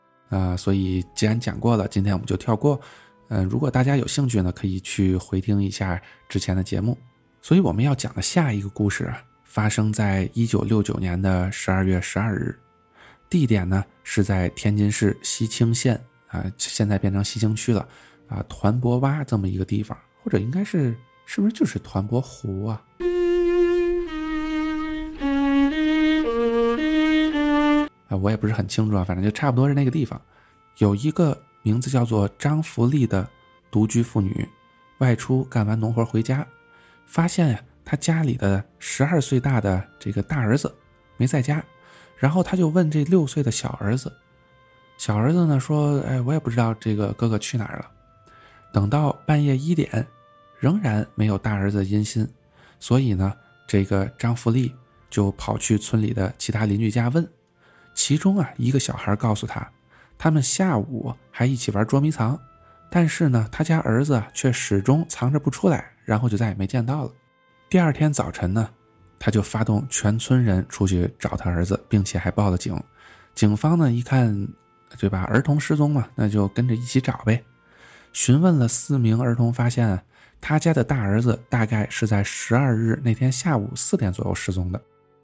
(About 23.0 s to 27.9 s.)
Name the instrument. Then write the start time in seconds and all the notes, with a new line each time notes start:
viola
23.00 F4
24.06 D#4
25.20 C#4
25.71 D#4
26.24 A#3
26.77 D#4
27.32 D4